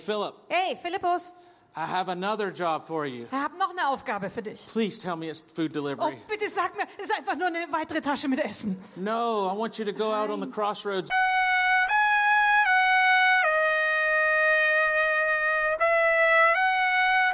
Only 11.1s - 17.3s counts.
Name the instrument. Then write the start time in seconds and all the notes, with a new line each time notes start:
trumpet
11.10 F#5
11.88 G#5
12.65 F#5
13.43 D#5
15.79 E5
16.54 F#5